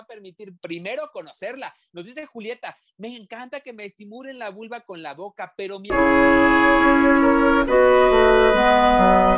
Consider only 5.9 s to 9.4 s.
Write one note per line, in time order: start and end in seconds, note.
5.90 6.77 C#3
5.90 7.66 E4
5.90 7.21 G#4
5.90 7.64 C#5
6.77 7.64 C#4
7.21 7.64 A#4
7.66 8.10 B3
7.66 8.53 F#4
7.66 9.37 B4
7.66 9.37 D#5
8.10 8.53 A3
8.53 8.97 G#3
8.53 9.37 B3
8.97 9.37 F#3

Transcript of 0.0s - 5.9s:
a permitir primero conocerla. Nos dice Julieta, me encanta que me estimulen la vulva con la boca, pero mi